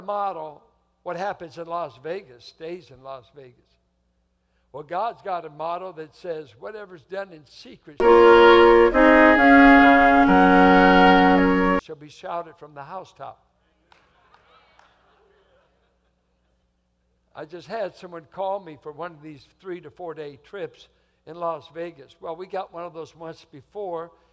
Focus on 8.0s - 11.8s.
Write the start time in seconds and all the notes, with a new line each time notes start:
8.00 A#3 F4 A#4 C#5
8.92 C4 D#4 G#4 D#5
9.36 C#4 F5
9.81 C#3
10.26 F#3 A#4 F#5
11.36 C#5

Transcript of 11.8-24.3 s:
shall be shouted from the housetop. I just had someone call me for one of these three to four day trips in Las Vegas. Well, we got one of those once before,